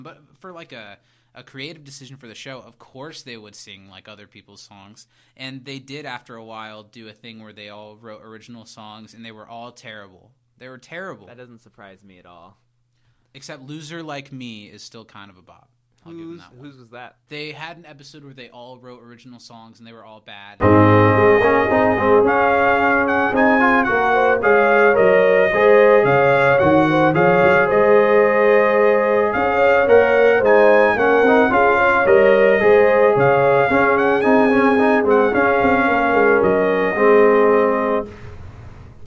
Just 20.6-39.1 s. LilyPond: <<
  \new Staff \with { instrumentName = "trumpet" } { \time 4/4 \tempo 4 = 110 dis''2. f''4~ | f''8 fis''8 gis''4 fis''4 f''4 | dis''2 f''4 fis''4 | f''4 dis''2. |
f''4 fis''4 gis''4 fis''4 | f''4 dis''2 f''4~ | f''8 fis''8 gis''4. fis''8 f''4~ | f''4 dis''2. | }
  \new Staff \with { instrumentName = "horn" } { \time 4/4 gis'1~ | gis'2 ais'8 c''8 cis''4~ | cis''4 c''4 cis''4. c''8 | cis''4 c''2. |
cis''2 c''4 ais'4 | gis'8 cis''4. c''4 cis''4 | gis'1 | ais'2 gis'2 | }
  \new Staff \with { instrumentName = "trombone" } { \time 4/4 c'4. cis'8 dis'8 c'8 cis'4~ | cis'4 dis'8 f'8 fis'4 gis'4 | ais'4 gis'2 fis'4 | gis'1~ |
gis'4 ais'4 dis'4 cis'8 dis'8 | f'4 ais'4 gis'2 | cis'4 dis'8 cis'8 dis'8 c'8 cis'4~ | cis'2 c'2 | }
  \new Staff \with { instrumentName = "tuba" } { \time 4/4 gis,4 gis8 ais8 c'8 gis8 cis'4~ | cis'4 c'4 ais4 gis4 | fis4 gis4 cis4 dis4 | f8 fis8 gis2. |
cis'4 ais4 gis4 ais8 c'8 | cis'4 g4 gis4 cis4 | cis'4 c'4. gis8 cis'8 c'8 | ais8 gis8 fis4 gis2 | }
>>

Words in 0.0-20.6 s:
But for like a a creative decision for the show, of course they would sing like other people's songs, and they did after a while do a thing where they all wrote original songs, and they were all terrible. They were terrible. That doesn't surprise me at all. Except "Loser Like Me" is still kind of a bop. I'll give them that one. whose was that? They had an episode where they all wrote original songs and they were all bad,